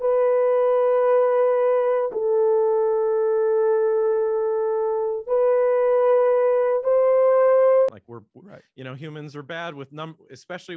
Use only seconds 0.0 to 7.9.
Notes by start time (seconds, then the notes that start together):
0.00 B4
2.11 A4
5.26 B4
6.83 C5